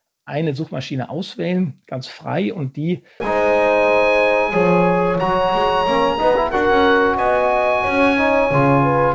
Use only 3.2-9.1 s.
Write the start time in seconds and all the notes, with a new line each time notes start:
3.20 G#3 D#4 C5 G#5
4.51 F3 G#4 C#5
5.19 F#3 F#4 A#5
5.54 G#3
5.86 A#3 C#4
6.18 B3 D#4 B4
6.36 E4
6.50 D4 F#4 A#4 F#5
6.69 C#4
7.16 B3 D#5 G#5
7.82 C#4 C#5
8.17 D#4
8.50 C#3 F4
8.82 B4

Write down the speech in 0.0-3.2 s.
eine Suchmaschine auswählen, ganz frei, und die